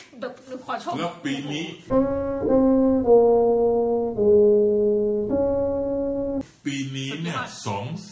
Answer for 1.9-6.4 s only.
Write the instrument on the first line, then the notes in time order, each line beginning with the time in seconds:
tuba
1.90 C#4
2.48 C4
3.03 A#3
4.15 G#3
5.30 C#4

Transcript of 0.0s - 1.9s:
แบบขอชมแล้วปีนี้